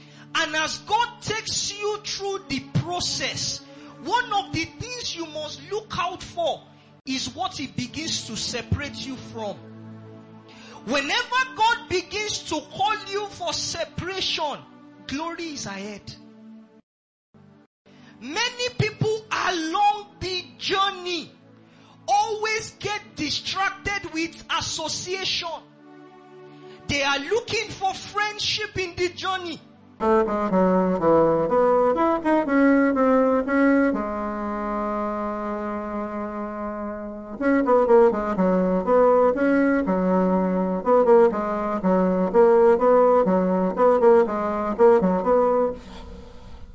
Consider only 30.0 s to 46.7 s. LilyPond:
\new Staff \with { instrumentName = "bassoon" } { \time 4/4 \tempo 4 = 122 a8 gis8 fis4 e4 b4 | e'8 dis'8 cis'4 c'4 cis'4 | gis1~ | gis2. cis'8 b8 |
ais8 gis8 fis4 b4 cis'4 | fis2 b8 ais8 gis4 | fis4 ais4 b4 fis4 | b8 ais8 gis4 ais8 fis8 b4 | }